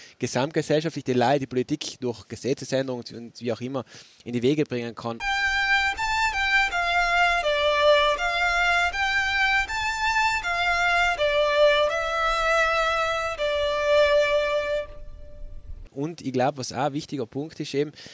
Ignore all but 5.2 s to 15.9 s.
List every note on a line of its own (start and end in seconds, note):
5.20 5.94 G5
5.97 6.32 A5
6.32 6.69 G5
6.71 7.43 F5
7.43 8.17 D5
8.17 8.91 F5
8.92 9.66 G5
9.68 10.42 A5
10.43 11.17 F5
11.17 11.89 D5
11.89 13.37 E5
13.38 14.86 D5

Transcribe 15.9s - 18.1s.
Und ich glaube, was auch ein wichtiger Punkt ist eben,